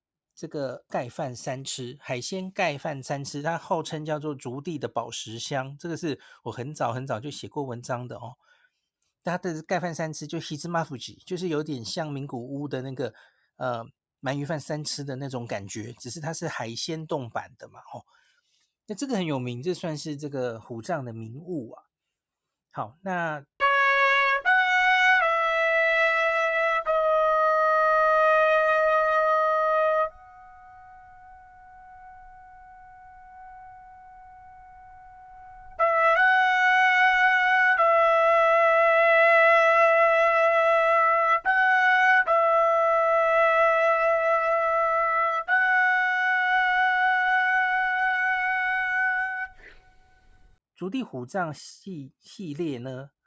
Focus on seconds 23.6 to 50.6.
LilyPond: \new Staff \with { instrumentName = "trumpet" } { \time 4/4 \tempo 4 = 74 cis''4 fis''4 e''2 | dis''1 | fis''1~ | fis''2. e''8 fis''8~ |
fis''4. e''2~ e''8~ | e''2 fis''4 e''4~ | e''2. fis''4~ | fis''1 | }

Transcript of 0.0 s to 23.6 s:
这个盖饭三吃海鲜盖饭三吃，它号称叫做竹地的宝石香，这个是我很早很早就写过文章的哦。它的盖饭三吃就 hitsumafuji，就是有点像名古屋的那个 呃鳗鱼饭三吃的那种感觉，只是它是海鲜冻版的嘛哦。那这个很有名，这算是这个虎杖的名物啊。好，那